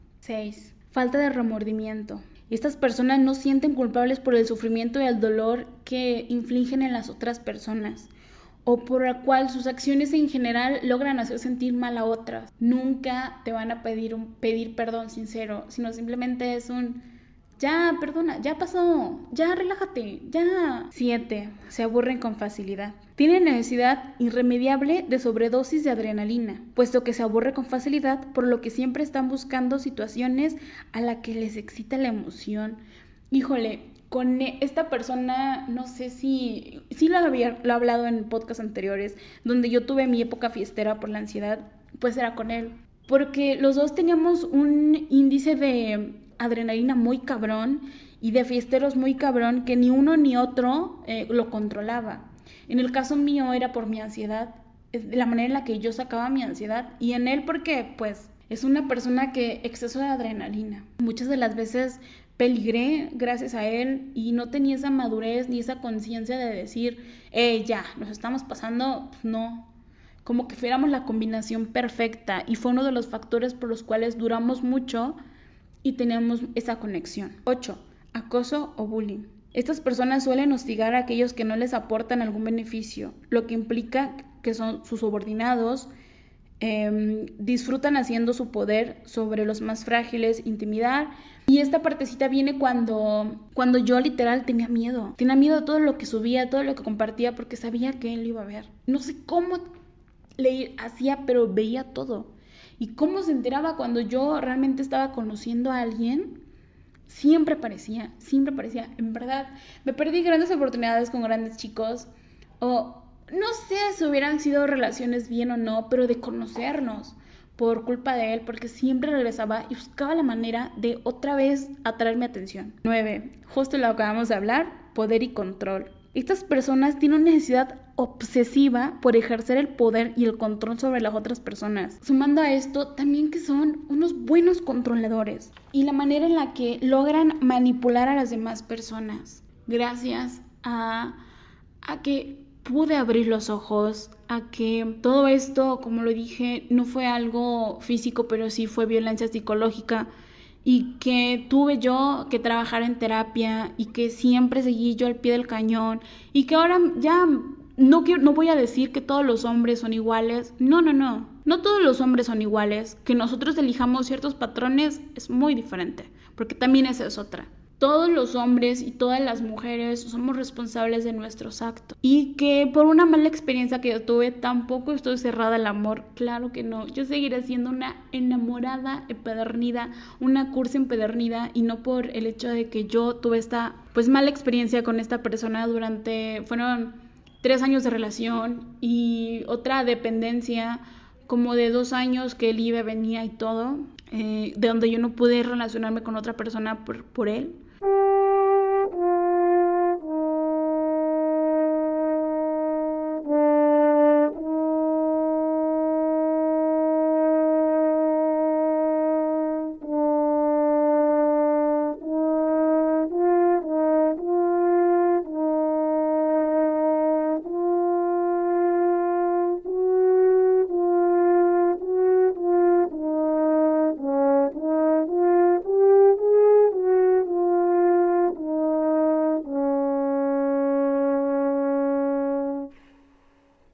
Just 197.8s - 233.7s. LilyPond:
\new Staff \with { instrumentName = "horn" } { \time 4/4 \tempo 4 = 55 g'4 f'4 dis'2~ | dis'4 d'4 dis'2~ | dis'2. d'4~ | d'4 dis'4 f'8 dis'8 f'4 |
dis'2 f'2 | fis'4 f'4 fis'8 f'8 dis'4 | cis'8 dis'8 f'8 g'8 gis'8 fis'8 f'4 | dis'4 cis'2. | }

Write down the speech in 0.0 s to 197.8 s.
6. Falta de remordimiento. Estas personas no sienten culpables por el sufrimiento y el dolor que infligen en las otras personas o por el cual sus acciones en general logran hacer sentir mal a otras. Nunca te van a pedir pedir perdón sincero, sino simplemente es un ya, perdona, ya pasó, ya relájate, ya. 7. Se aburren con facilidad. Tienen necesidad irremediable de sobredosis de adrenalina, puesto que se aburre con facilidad, por lo que siempre están buscando situaciones a la que les excita la emoción. Híjole, con esta persona, no sé si, sí lo había lo he hablado en podcasts anteriores, donde yo tuve mi época fiestera por la ansiedad, pues era con él. Porque los dos teníamos un índice de adrenalina muy cabrón y de fiesteros muy cabrón que ni uno ni otro eh, lo controlaba. En el caso mío era por mi ansiedad, la manera en la que yo sacaba mi ansiedad y en él porque pues es una persona que exceso de adrenalina. Muchas de las veces peligré gracias a él y no tenía esa madurez ni esa conciencia de decir, eh, ya, nos estamos pasando, pues, no. Como que fuéramos la combinación perfecta y fue uno de los factores por los cuales duramos mucho y tenemos esa conexión. 8. Acoso o bullying. Estas personas suelen hostigar a aquellos que no les aportan algún beneficio, lo que implica que son sus subordinados, em, disfrutan haciendo su poder sobre los más frágiles, intimidar. Y esta partecita viene cuando, cuando yo literal tenía miedo. Tenía miedo de todo lo que subía, todo lo que compartía, porque sabía que él iba a ver. No sé cómo le hacía, pero veía todo. Y cómo se enteraba cuando yo realmente estaba conociendo a alguien, siempre parecía, siempre parecía, en verdad, me perdí grandes oportunidades con grandes chicos, o no sé si hubieran sido relaciones bien o no, pero de conocernos por culpa de él, porque siempre regresaba y buscaba la manera de otra vez atraer mi atención. 9. Justo lo acabamos de hablar, poder y control. Estas personas tienen una necesidad obsesiva por ejercer el poder y el control sobre las otras personas. Sumando a esto, también que son unos buenos controladores y la manera en la que logran manipular a las demás personas. Gracias a, a que pude abrir los ojos a que todo esto, como lo dije, no fue algo físico, pero sí fue violencia psicológica y que tuve yo que trabajar en terapia y que siempre seguí yo al pie del cañón y que ahora ya no, quiero, no voy a decir que todos los hombres son iguales, no, no, no, no todos los hombres son iguales, que nosotros elijamos ciertos patrones es muy diferente, porque también esa es otra todos los hombres y todas las mujeres somos responsables de nuestros actos. Y que por una mala experiencia que yo tuve, tampoco estoy cerrada al amor. Claro que no. Yo seguiré siendo una enamorada empedernida, una cursa empedernida, y no por el hecho de que yo tuve esta, pues, mala experiencia con esta persona durante, fueron tres años de relación y otra dependencia como de dos años que él iba, venía y todo, eh, de donde yo no pude relacionarme con otra persona por, por él